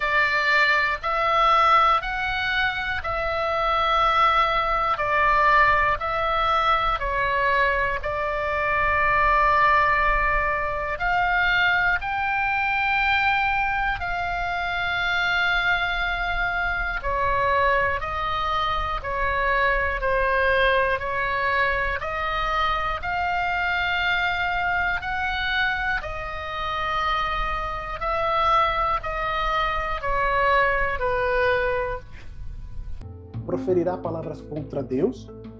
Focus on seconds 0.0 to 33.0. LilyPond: \new Staff \with { instrumentName = "oboe" } { \time 4/4 \tempo 4 = 60 d''4 e''4 fis''4 e''4~ | e''4 d''4 e''4 cis''4 | d''2. f''4 | g''2 f''2~ |
f''4 cis''4 dis''4 cis''4 | c''4 cis''4 dis''4 f''4~ | f''4 fis''4 dis''2 | e''4 dis''4 cis''4 b'4 | }